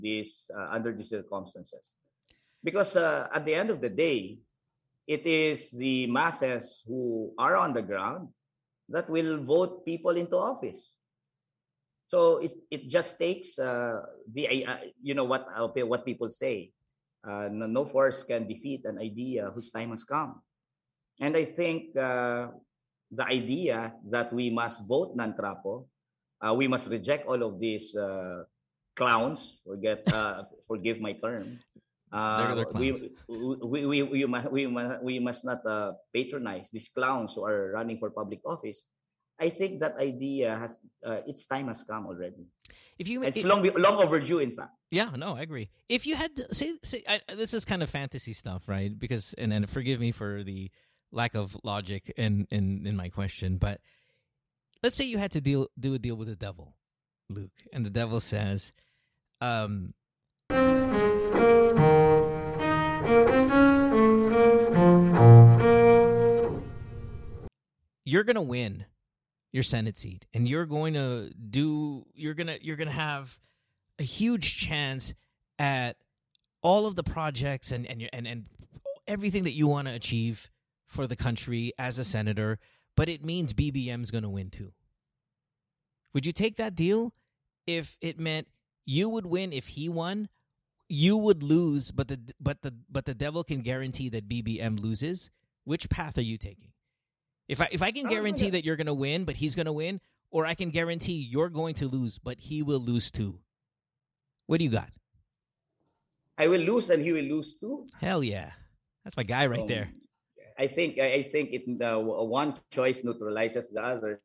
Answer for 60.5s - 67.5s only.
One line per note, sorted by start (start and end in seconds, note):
60.50 60.91 C4
60.91 61.34 G#3
61.38 61.77 A#3
61.77 62.59 D#3
62.59 63.02 D#4
63.06 63.27 A#3
63.29 63.48 C4
63.48 63.91 C#4
63.91 64.31 A3
64.31 64.73 A#3
64.73 65.16 F3
65.17 65.59 A#2
65.59 66.45 A#3